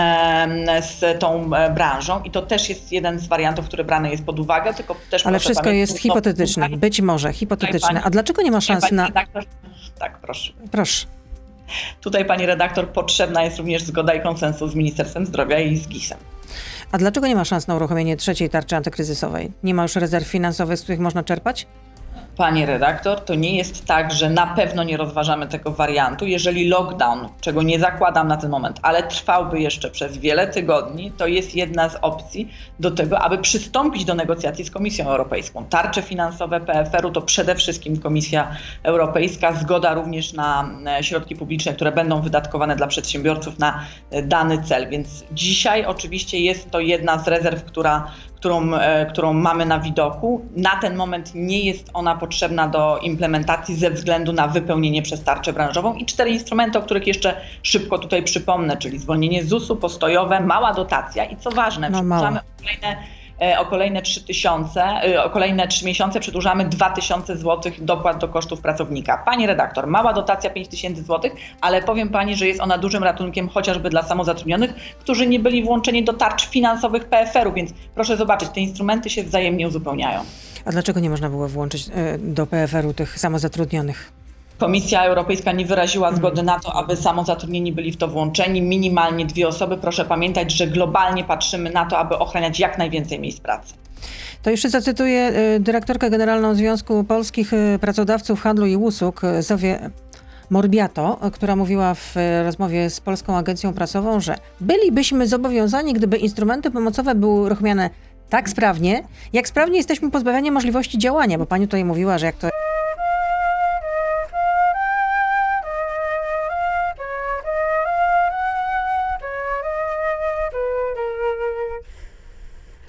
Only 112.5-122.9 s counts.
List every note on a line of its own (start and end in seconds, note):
112.50 112.94 D#5
112.96 113.81 F5
113.81 114.25 D#5
114.32 114.73 F5
114.73 115.62 G5
115.62 116.49 D#5
116.49 116.93 F5
116.98 117.42 C#5
117.44 117.85 D#5
117.85 118.29 F5
118.29 119.18 F#5
119.21 119.62 C#5
119.62 120.51 D#5
120.52 120.95 B4
120.95 121.84 A#4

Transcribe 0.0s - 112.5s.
z tą branżą i to też jest jeden z wariantów, który brany jest pod uwagę, tylko też Ale wszystko jest hipotetyczne, być może hipotetyczne. A dlaczego nie ma szans na... Tak, proszę. Proszę. Tutaj pani redaktor potrzebna jest również zgoda i konsensus z Ministerstwem Zdrowia i z GIS-em. A dlaczego nie ma szans na uruchomienie trzeciej tarczy antykryzysowej? Nie ma już rezerw finansowych, z których można czerpać? Pani redaktor, to nie jest tak, że na pewno nie rozważamy tego wariantu. Jeżeli lockdown, czego nie zakładam na ten moment, ale trwałby jeszcze przez wiele tygodni, to jest jedna z opcji do tego, aby przystąpić do negocjacji z Komisją Europejską. Tarcze finansowe PFR-u to przede wszystkim Komisja Europejska, zgoda również na e, środki publiczne, które będą wydatkowane dla przedsiębiorców na e, dany cel. Więc dzisiaj oczywiście jest to jedna z rezerw, która którą, e, którą mamy na widoku. Na ten moment nie jest ona potrzebna do implementacji ze względu na wypełnienie przez tarczę branżową i cztery instrumenty, o których jeszcze szybko tutaj przypomnę, czyli zwolnienie ZUS-u, postojowe, mała dotacja i co ważne, no, kolejne E, o kolejne 3 tysiące, e, o kolejne 3 miesiące przedłużamy 2 tysiące złotych dopłat do kosztów pracownika. Pani redaktor, mała dotacja 5 tysięcy złotych, ale powiem Pani, że jest ona dużym ratunkiem chociażby dla samozatrudnionych, którzy nie byli włączeni do tarcz finansowych PFR-u, więc proszę zobaczyć, te instrumenty się wzajemnie uzupełniają. A dlaczego nie można było włączyć e, do PFR-u tych samozatrudnionych? Komisja Europejska nie wyraziła zgody na to, aby samozatrudnieni byli w to włączeni. Minimalnie dwie osoby. Proszę pamiętać, że globalnie patrzymy na to, aby ochraniać jak najwięcej miejsc pracy. To jeszcze zacytuję y, dyrektorkę generalną Związku Polskich y, Pracodawców Handlu i Usług, y, Zowię Morbiato, która mówiła w rozmowie z Polską Agencją Prasową, że bylibyśmy zobowiązani, gdyby instrumenty pomocowe były uruchamiane tak sprawnie, jak sprawnie jesteśmy pozbawiani możliwości działania, bo pani tutaj mówiła, że jak to